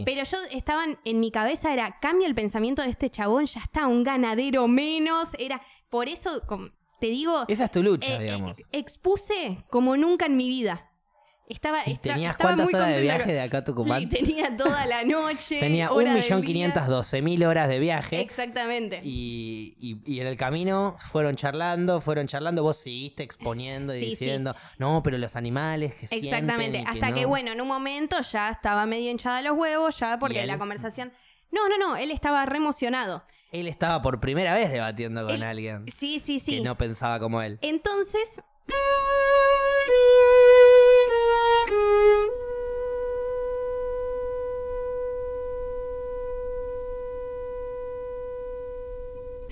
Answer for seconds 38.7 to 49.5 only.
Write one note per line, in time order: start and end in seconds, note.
38.70 39.87 C#5
39.87 41.07 B4
41.07 41.67 A#4
41.68 42.28 G#4
42.28 49.48 B4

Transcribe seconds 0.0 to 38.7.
Pero yo estaba en- mi cabeza, era, cambia el pensamiento de este chabón, ya está, un ganadero menos. Era, por eso, te digo, Esa es tu lucha, eh, digamos. eh, expuse como nunca en mi vida. Estaba, ¿Y esta- tenías estaba cuántas muy horas de viaje de acá a Tucumán? Y tenía toda la noche. Tenía hora del día. 1.512.000 horas de viaje. Exactamente. Y, y- y en el camino fueron charlando, fueron charlando, vos seguiste exponiendo y Sí, sí. diciendo, no, pero los animales que Exactamente. sienten Hasta que, no". bueno, en un momento ya estaba medio hinchada los huevos, ya ¿Y porque la conversación. No, no, no, él estaba re emocionado. Él estaba por primera vez debatiendo con Él- alguien Sí, sí, sí. que no pensaba como él. Entonces,